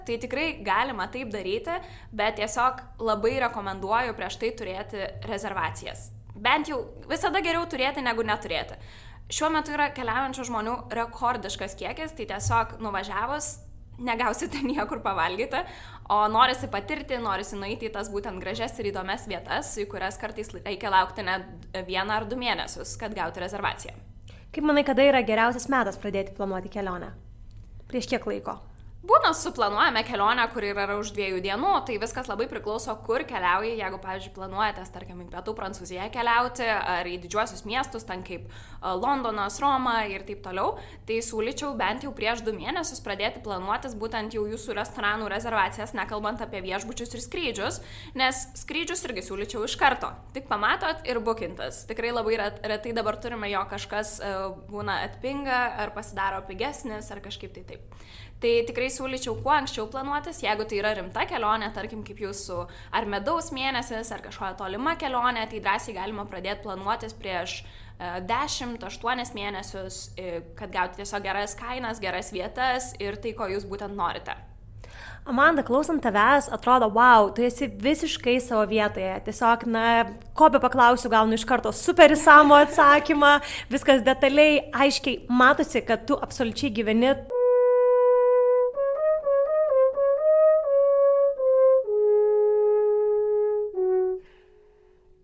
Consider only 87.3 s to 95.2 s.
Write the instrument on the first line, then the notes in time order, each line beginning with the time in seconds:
horn
87.30 B4
88.74 C#5
88.96 D#5
89.22 C#5
89.46 D#5
89.69 C5
89.93 C#5
90.17 D#5
90.63 C#5
91.36 C5
91.84 G#4
93.73 F#4